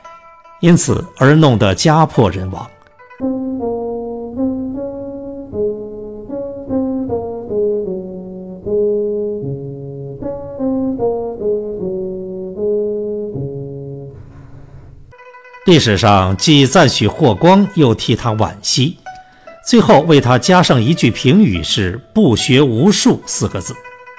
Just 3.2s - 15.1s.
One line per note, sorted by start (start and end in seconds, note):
3.20 3.59 C4
3.59 4.36 A#3
4.36 4.73 C4
4.73 5.51 C#4
5.52 6.29 G#3
6.29 6.67 C#4
6.69 7.08 C4
7.08 7.47 A#3
7.49 7.84 G#3
7.84 8.62 F#3
8.65 9.42 G#3
9.42 10.20 C#3
10.21 10.58 C#4
10.58 10.97 C4
10.99 11.37 A#3
11.39 11.78 G#3
11.79 12.55 F#3
12.55 13.33 G#3
13.34 14.12 C#3